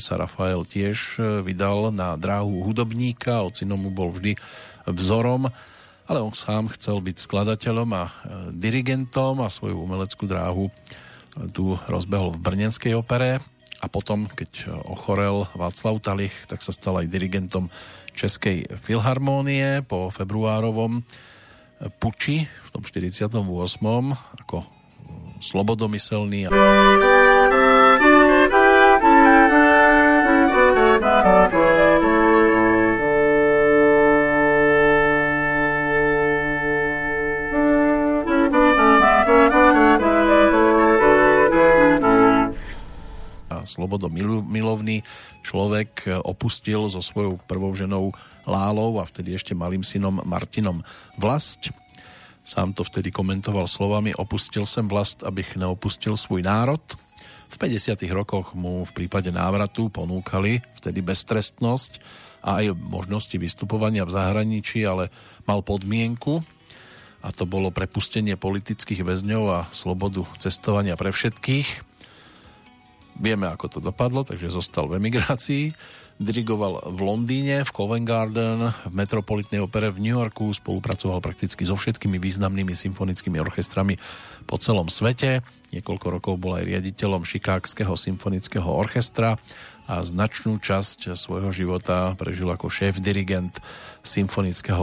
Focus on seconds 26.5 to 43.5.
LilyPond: <<
  \new Staff \with { instrumentName = "flute" } { \time 4/4 \tempo 4 = 120 d''4 g''4 a''2 | g''4 a''8 g''8 fis''2~ | fis''4 e''8 d''8 cis''8 d''8 cis''4~ | cis''4 fis''2.~ |
fis''1~ | fis''1~ | fis''4 e''4 fis''4 e''8 d''8 | cis''4 b'2 a'4 | }
  \new Staff \with { instrumentName = "oboe" } { \time 4/4 b'4 d''4 e''4 d''8 c''8 | b'4 a'2. | d''8 cis''8 b'8 a'8 gis'4 a'4~ | a'1~ |
a'1~ | a'1 | d''4. cis''8 d''8 cis''8 b'4~ | b'8 a'4. gis'4 e'4 | }
  \new Staff \with { instrumentName = "clarinet" } { \time 4/4 g'2. fis'4 | g'4 e'4 d'4. e'8 | fis'4 b4 e'2~ | e'4 d'2.~ |
d'1~ | d'2.~ d'8 e'8 | d'8 cis'8 b8 cis'8 d'4 e'4~ | e'4 fis'4 e'8 d'8 cis'4 | }
  \new Staff \with { instrumentName = "bassoon" } { \time 4/4 g4 b4 c'4 d'4 | e'4 cis'4 d'4. cis'8 | b8 a8 gis8 fis8 e4 a4 | a,4 d2.~ |
d1~ | d2 d'4. cis'8 | b8 a8 gis8 ais8 b8 a8 gis4 | a4 d4 e4 a,4 | }
>>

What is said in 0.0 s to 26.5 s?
sa Rafael tiež vydal na dráhu hudobníka, ocinom mu bol vždy vzorom ale on sám chcel byť skladateľom a e, dirigentom a svoju umeleckú dráhu e, tu rozbehol v Brnenskej opere a potom, keď e, ochorel Václav Talich, tak sa stal aj dirigentom Českej filharmónie po februárovom puči v tom 48. ako slobodomyselný